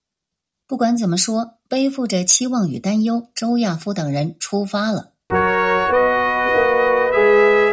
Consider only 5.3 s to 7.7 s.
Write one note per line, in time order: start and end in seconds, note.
5.30 5.88 F#3
5.30 7.12 F#4
5.30 5.89 A#4
5.30 5.92 C#5
5.88 6.49 B3
5.88 7.73 B4
5.88 7.11 D#5
6.54 7.15 A#3
7.11 7.73 G#3
7.11 7.73 G#4
7.11 7.73 E5